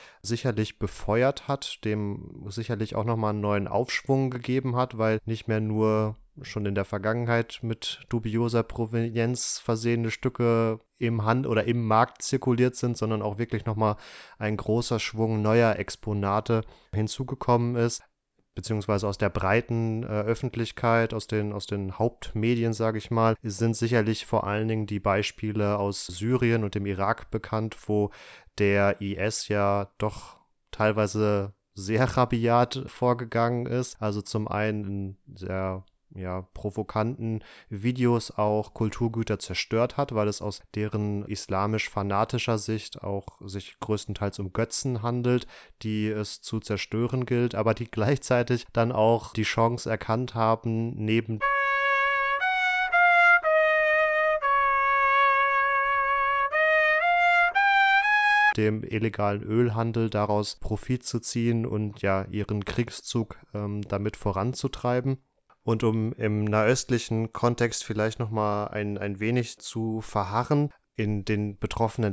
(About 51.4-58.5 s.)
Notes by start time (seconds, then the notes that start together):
51.40 C#5
52.40 F#5
52.91 F5
53.43 D#5
54.41 C#5
56.51 D#5
57.00 F5
57.54 G5
58.02 G#5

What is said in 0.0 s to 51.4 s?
sicherlich befeuert hat, dem sicherlich auch nochmal einen neuen Aufschwung gegeben hat, weil nicht mehr nur schon in der Vergangenheit mit dubioser Provenienz versehene Stücke im Hand oder im Markt zirkuliert sind, sondern auch wirklich nochmal ein großer Schwung neuer Exponate hinzugekommen ist beziehungsweise aus der breiten äh, Öffentlichkeit, aus den, aus den Hauptmedien, sage ich mal, sind sicherlich vor allen Dingen die Beispiele aus Syrien und dem Irak bekannt, wo der IS ja doch teilweise sehr rabiat vorgegangen ist. Also zum einen in sehr ja, provokanten Videos auch Kulturgüter zerstört hat, weil es aus deren islamisch-fanatischer Sicht auch sich größtenteils um Götzen handelt, die es zu zerstören gilt, aber die gleichzeitig dann auch die Chance erkannt haben, neben